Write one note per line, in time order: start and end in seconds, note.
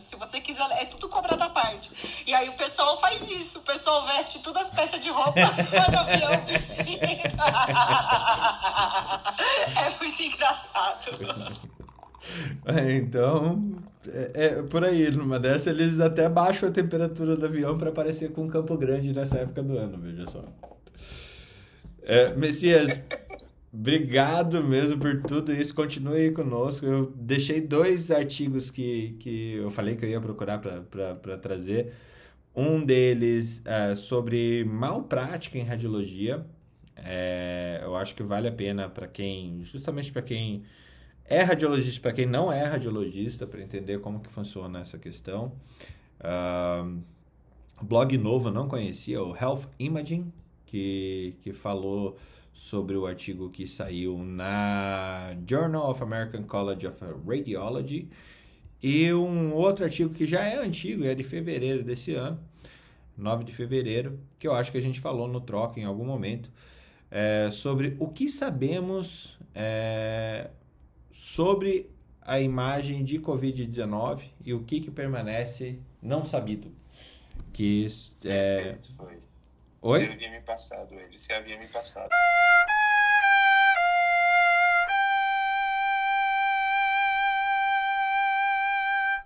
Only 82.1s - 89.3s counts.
82.10 82.66 F5
82.67 83.21 G#5
83.21 83.75 G5
83.75 84.88 F5
84.88 89.22 G5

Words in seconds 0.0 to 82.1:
Se você quiser, é tudo cobrado à parte. E aí o pessoal faz isso. O pessoal veste todas as peças de roupa no avião vestido. é muito engraçado. É, então, é, é, por aí, numa dessa eles até baixam a temperatura do avião para parecer com Campo Grande nessa época do ano, veja só. É, Messias, Obrigado mesmo por tudo isso. Continue aí conosco. Eu deixei dois artigos que, que eu falei que eu ia procurar para trazer. Um deles é sobre mal prática em radiologia. É, eu acho que vale a pena para quem, justamente para quem é radiologista, para quem não é radiologista, para entender como que funciona essa questão. Uh, blog novo, não conhecia, o Health Imaging, que, que falou sobre o artigo que saiu na Journal of American College of Radiology e um outro artigo que já é antigo, é de fevereiro desse ano, 9 de fevereiro, que eu acho que a gente falou no troca em algum momento, é, sobre o que sabemos é, sobre a imagem de Covid-19 e o que, que permanece não sabido. Que é, Foi. Oi? Você havia me passado ele, você havia me passado.